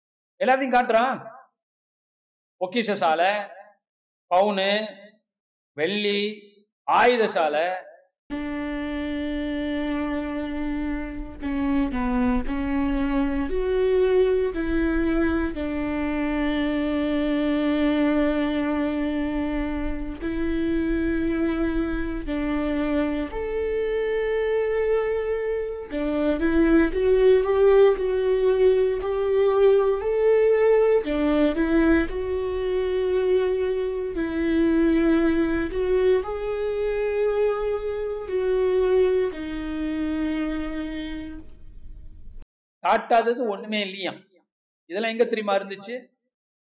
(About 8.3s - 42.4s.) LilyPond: \new Staff \with { instrumentName = "viola" } { \time 4/4 \tempo 4 = 58 d'2. cis'8 b8 | cis'4 fis'4 e'4 d'4~ | d'2.~ d'8 e'8~ | e'4. d'4 a'4.~ |
a'4 d'8 e'8 fis'8 g'8 fis'4 | g'4 a'4 d'8 e'8 fis'4~ | fis'4 e'4. fis'8 gis'4~ | gis'4 fis'4 dis'2 | }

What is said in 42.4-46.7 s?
காட்டாதது ஒண்ணுமே இல்லையாம். இதெல்லாம் எங்க தெரியுமா இருந்துச்சு?